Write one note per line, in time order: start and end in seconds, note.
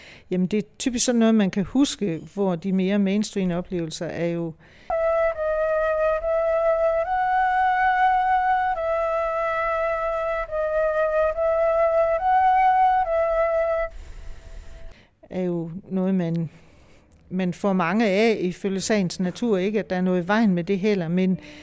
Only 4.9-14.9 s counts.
4.90 5.33 E5
5.34 6.20 D#5
6.21 7.04 E5
7.04 8.75 F#5
8.75 10.46 E5
10.48 11.33 D#5
11.34 12.18 E5
12.18 13.04 F#5
13.04 13.90 E5